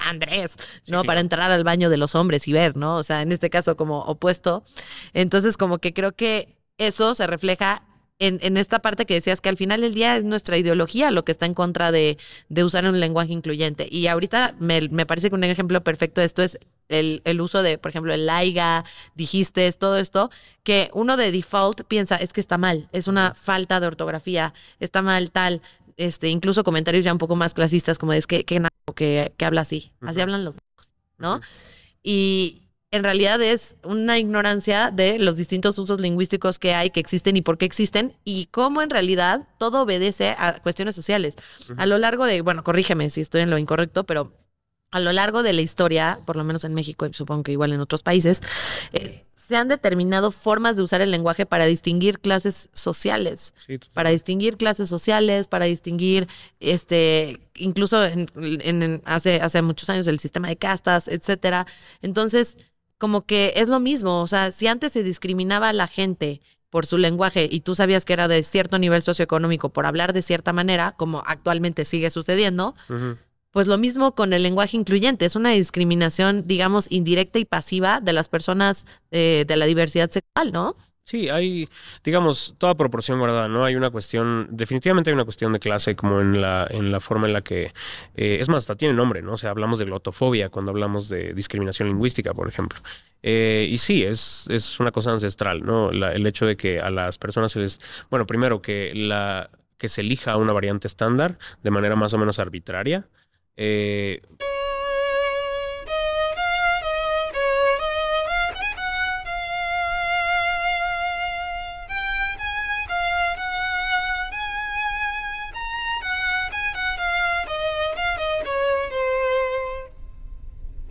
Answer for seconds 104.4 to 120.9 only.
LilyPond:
\new Staff \with { instrumentName = "violin" } { \time 4/4 \tempo 4 = 124 cis''2. dis''4 | f''4 dis''4 cis''4 dis''4 | f''8 fis''16 gis''16 fis''4 f''2~ | f''2.~ f''8 g''8~ |
g''8 gis''4 f''4 fis''4.~ | fis''8 gis''2~ gis''8 ais''4 | fis''4 gis''8 fis''8 f''4 dis''4 | f''8 dis''8 cis''4 c''2 | }